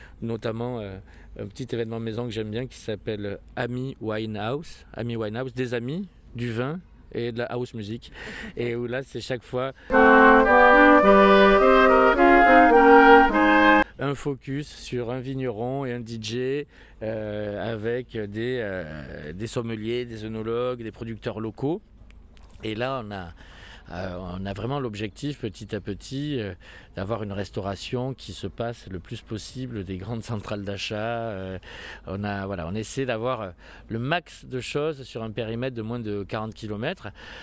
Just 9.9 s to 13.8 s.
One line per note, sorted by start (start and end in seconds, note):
9.90 10.46 A3
9.90 10.47 C4
9.90 10.43 F#4
9.90 10.45 C5
10.43 11.01 B3
10.43 10.72 B3
10.43 11.00 G4
10.43 11.58 D5
10.72 11.01 D4
11.01 11.58 G3
11.01 12.15 G4
11.01 11.60 B4
11.58 12.12 C4
11.58 11.88 C5
11.58 12.14 D#5
11.88 12.16 A#4
12.12 12.40 C#4
12.12 12.43 F4
12.12 12.72 G#4
12.12 12.71 F5
12.45 12.68 C4
12.45 12.73 D#4
12.68 13.24 A#3
12.68 13.28 C#4
12.68 13.28 G5
12.75 13.32 A#4
13.28 13.82 G#3
13.28 13.82 D#4
13.28 13.82 C5
13.28 13.82 G#5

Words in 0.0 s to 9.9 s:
notamment un petit événement maison que j'aime bien qui s'appelle Ami Winehouse. Ami Winehouse, des amis, du vin et de la house music. Et où là, c'est chaque fois